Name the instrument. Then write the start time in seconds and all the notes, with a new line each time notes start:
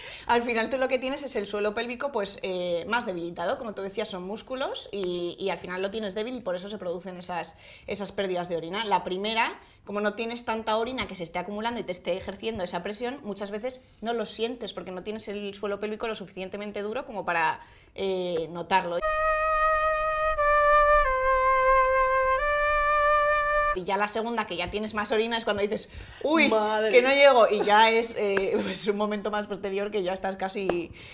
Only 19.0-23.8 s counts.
flute
19.00 D#5
20.36 D5
21.04 C5
22.37 D5